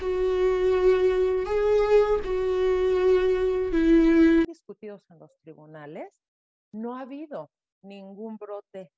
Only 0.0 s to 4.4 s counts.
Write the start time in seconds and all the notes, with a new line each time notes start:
0.00 F#4
1.45 G#4
2.24 F#4
3.72 E4